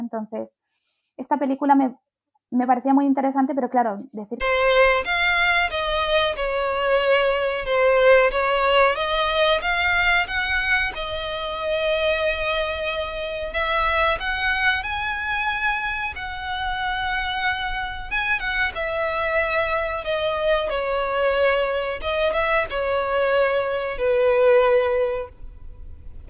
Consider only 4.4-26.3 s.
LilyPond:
\new Staff \with { instrumentName = "violin" } { \time 4/4 \tempo 4 = 92 c''4 f''4 dis''4 cis''4~ | cis''4 c''4 cis''4 dis''4 | f''4 fis''4 dis''2~ | dis''2 e''4 fis''4 |
gis''2 fis''2~ | fis''4 gis''8 fis''8 e''2 | dis''4 cis''2 dis''8 e''8 | cis''2 b'2 | }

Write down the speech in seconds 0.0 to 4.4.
Entonces, esta película me, parecía muy interesante, pero claro, decir